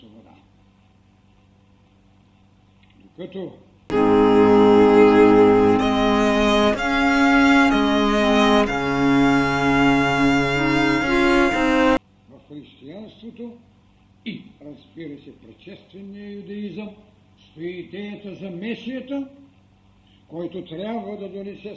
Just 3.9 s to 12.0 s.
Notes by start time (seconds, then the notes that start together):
3.90 G#2 C4 D#4 G#4
5.79 G#3 G#4 D#5
6.74 C#4 F5
7.70 G#3 D#5
8.18 C4
8.66 C#3 C#4 F5
10.55 D#4
11.02 C#4 F4
11.51 C4 D#4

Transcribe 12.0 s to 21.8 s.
в християнството и, разбира се, предшествения юдаизъм стои идеята за Месията, който трябва да донесе